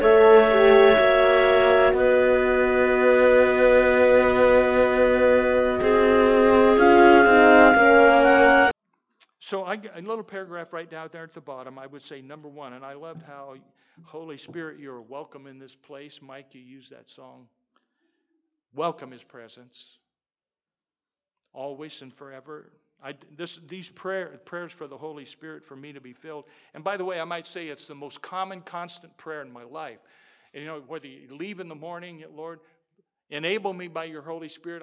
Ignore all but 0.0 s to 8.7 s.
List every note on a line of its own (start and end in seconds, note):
0.00 0.97 A3
0.00 0.49 A4
0.00 1.94 C#5
0.00 1.93 E5
0.50 0.95 G4
0.95 1.93 A#3
0.95 6.75 F#4
1.93 5.80 B3
1.93 5.80 B4
1.93 6.76 D#5
5.80 6.77 C4
5.80 7.74 G#4
6.76 7.25 C#4
6.76 7.25 F4
6.76 8.23 F5
7.25 7.74 C4
7.25 7.73 D#4
7.73 8.71 A#3
7.73 8.70 C#4
7.73 8.71 A#4
8.23 8.71 F#5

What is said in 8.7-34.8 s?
so I, a little paragraph right down there at the bottom, I would say number one, and I loved how Holy Spirit, you're welcome in this place. Mike, you used that song. Welcome His presence always and forever. I, this, these prayer, prayers for the Holy Spirit for me to be filled. And by the way, I might say it's the most common, constant prayer in my life. And, you know, whether you leave in the morning, Lord, enable me by your Holy Spirit.